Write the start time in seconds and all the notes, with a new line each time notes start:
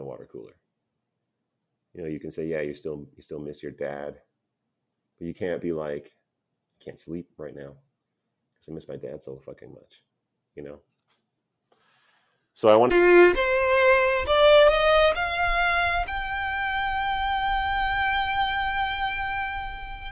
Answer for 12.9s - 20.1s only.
12.90 F4
13.35 C5
14.26 D5
14.68 D#5
15.15 F5
16.07 G5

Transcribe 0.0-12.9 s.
the water cooler. You know, you can say, yeah, you still you still miss your dad, but you can't be like, I can't sleep right now because I miss my dad so fucking much. You know. So I want